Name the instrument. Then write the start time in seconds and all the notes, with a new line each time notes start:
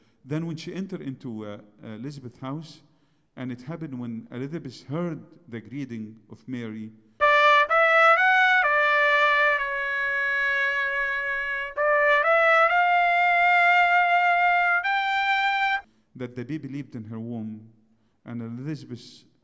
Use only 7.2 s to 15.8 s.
trumpet
7.20 D5
7.69 E5
8.16 F#5
8.63 D5
9.58 C#5
11.76 D5
12.23 E5
12.69 F5
14.83 G5